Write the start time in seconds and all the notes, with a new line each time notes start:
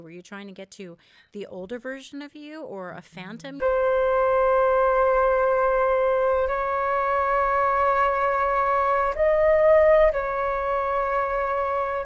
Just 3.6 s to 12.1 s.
3.60 C5
6.48 C#5
9.15 D#5
10.12 C#5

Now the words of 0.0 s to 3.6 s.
Were you trying to get to the older version of you or a phantom mm-hmm.